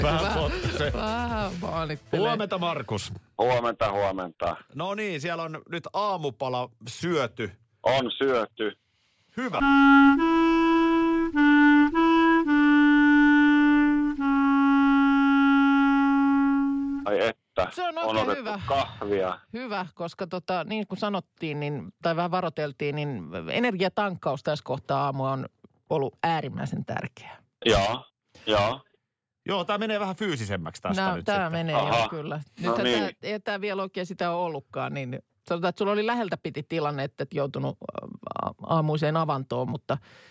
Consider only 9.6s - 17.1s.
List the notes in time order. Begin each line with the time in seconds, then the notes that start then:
9.60 C#4
10.16 E4
11.33 D4
11.91 E4
12.44 D4
14.16 C#4